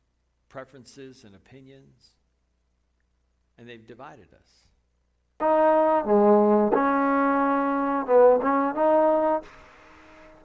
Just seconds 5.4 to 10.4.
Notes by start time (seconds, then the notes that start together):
5.40 D#4
6.04 G#3
6.73 C#4
8.06 B3
8.42 C#4
8.75 D#4